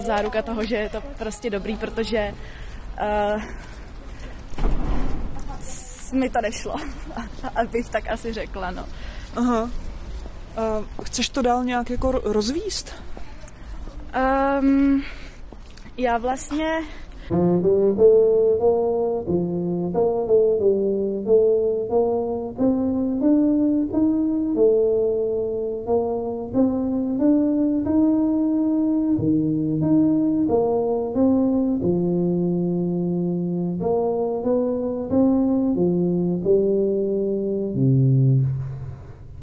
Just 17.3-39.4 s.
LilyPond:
\new Staff \with { instrumentName = "tuba" } { \time 4/4 \tempo 4 = 91 f8 g8 a4 ais4 f4 | ais8 a8 g4 a4 ais4 | c'4 d'4 dis'4 a4~ | a4 ais4 c'4 d'4 |
dis'2 dis4 dis'4 | ais4 c'4 f2~ | f4 ais4 b4 c'4 | f4 g2 c4 | }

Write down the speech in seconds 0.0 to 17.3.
záruka toho, že je to prostě dobrý, protože uh, mi to nešlo, abych tak asi řekla, no. Aha. Uh, chceš to dál nějak jako rozvíst? Um, já vlastně,